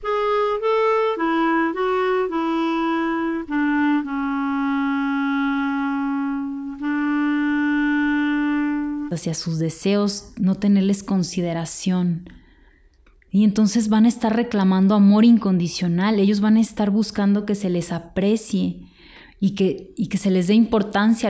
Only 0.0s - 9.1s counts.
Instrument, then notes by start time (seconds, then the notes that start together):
clarinet
0.03 G#4
0.60 A4
1.17 E4
1.73 F#4
2.28 E4
3.47 D4
4.03 C#4
6.79 D4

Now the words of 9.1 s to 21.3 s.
hacia sus deseos, no tenerles consideración. Y entonces van a estar reclamando amor incondicional, ellos van a estar buscando que se les aprecie, y que, y que se les dé importancia